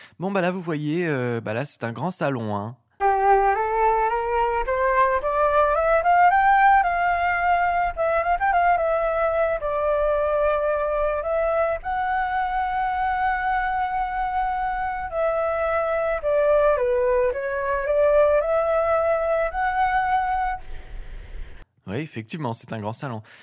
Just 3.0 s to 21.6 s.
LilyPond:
\new Staff \with { instrumentName = "flute" } { \time 4/4 \tempo 4 = 109 g'4 a'4 ais'4 c''4 | d''4 e''8 f''8 g''4 f''4~ | f''4 e''8 f''16 g''16 f''8 e''4. | d''2. e''4 |
fis''1~ | fis''2 e''2 | d''4 b'4 cis''4 d''4 | e''2 fis''2 | }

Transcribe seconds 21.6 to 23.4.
Oui, effectivement, c'est un grand salon.